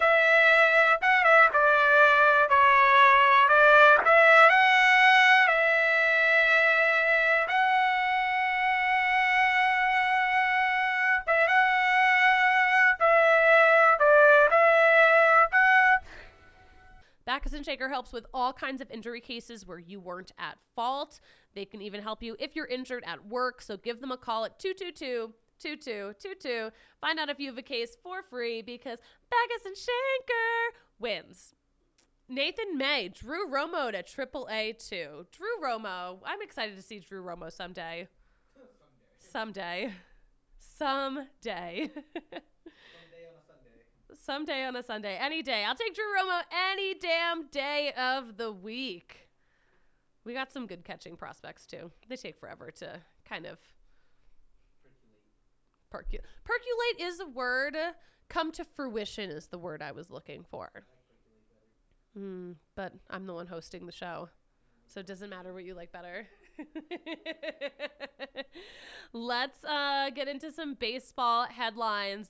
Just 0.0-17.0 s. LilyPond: \new Staff \with { instrumentName = "trumpet" } { \time 4/4 \tempo 4 = 120 e''2 fis''8 e''8 d''4~ | d''4 cis''2 d''4 | e''4 fis''2 e''4~ | e''2. fis''4~ |
fis''1~ | fis''2~ fis''8 e''8 fis''4~ | fis''2 e''2 | d''4 e''2 fis''4 | }